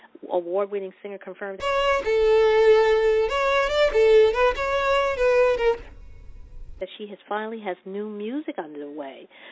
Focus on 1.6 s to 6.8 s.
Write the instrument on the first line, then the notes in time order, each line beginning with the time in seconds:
violin
1.60 C#5
2.04 A4
3.28 C#5
3.69 D5
3.93 A4
4.33 B4
4.55 C#5
5.16 B4
5.57 A#4